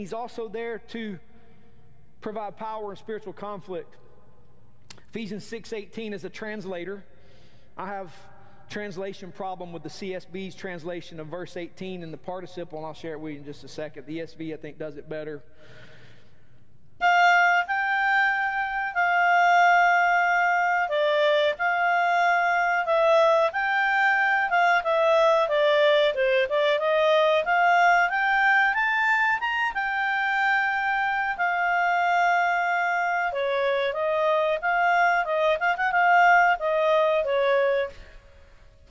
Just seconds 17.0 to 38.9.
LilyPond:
\new Staff \with { instrumentName = "clarinet" } { \time 4/4 \tempo 4 = 92 f''4 g''2 f''4~ | f''2 d''4 f''4~ | f''4 e''4 g''4. f''8 | e''4 d''4 c''8 d''8 dis''4 |
f''4 g''4 a''4 ais''8 g''8~ | g''2 f''2~ | f''4 cis''4 dis''4 f''4 | dis''8 f''16 fis''16 f''4 dis''4 cis''4 | }